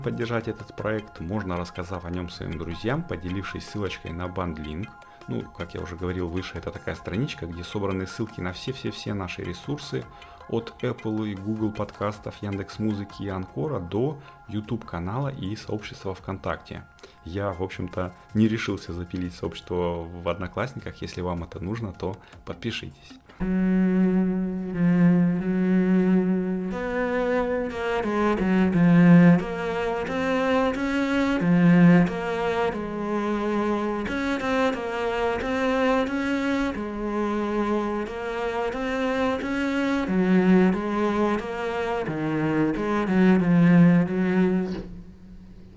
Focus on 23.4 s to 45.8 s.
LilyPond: \new Staff \with { instrumentName = "cello" } { \time 4/4 \tempo 4 = 90 fis2 f4 fis4~ | fis4 b4. ais8 gis8 fis8 | f4 ais4 c'4 cis'4 | f4 ais4 gis2 |
cis'8 c'8 ais4 c'4 cis'4 | gis2 ais4 c'4 | cis'4 fis4 gis4 ais4 | dis4 gis8 fis8 f4 fis4 | }